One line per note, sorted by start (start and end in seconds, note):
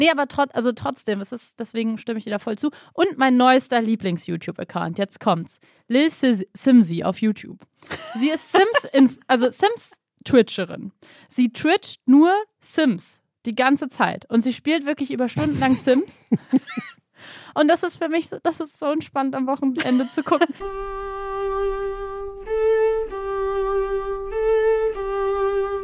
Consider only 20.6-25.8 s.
20.60 22.44 G4
22.46 23.08 A4
23.10 24.31 G4
24.31 24.93 A4
24.94 25.83 G4